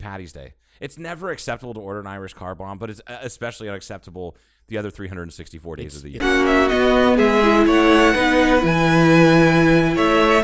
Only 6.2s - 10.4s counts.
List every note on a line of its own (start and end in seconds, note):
6.20 6.70 A#3
6.20 6.68 C#4
6.20 7.16 F#4
6.20 6.45 F#5
6.46 6.68 E5
6.68 7.42 B3
6.68 7.18 B3
6.68 7.16 D#5
7.16 7.66 G#3
7.16 7.64 G#4
7.16 7.66 E5
7.43 8.15 E4
7.66 8.15 A3
7.66 8.13 C#5
7.66 8.65 F#5
8.13 8.63 B3
8.13 8.59 D#4
8.13 9.94 B4
8.59 9.96 E3
8.59 10.41 E4
8.59 9.97 G#5
9.95 10.44 A3
9.95 10.43 C#5
9.95 10.44 E5